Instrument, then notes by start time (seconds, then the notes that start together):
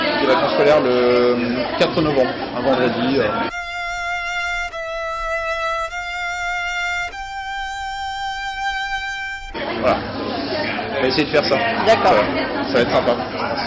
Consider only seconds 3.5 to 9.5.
violin
3.50 F5
4.71 E5
5.89 F5
7.12 G5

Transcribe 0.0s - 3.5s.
des vacances scolaires, le 4 novembre, un vendredi. Euh,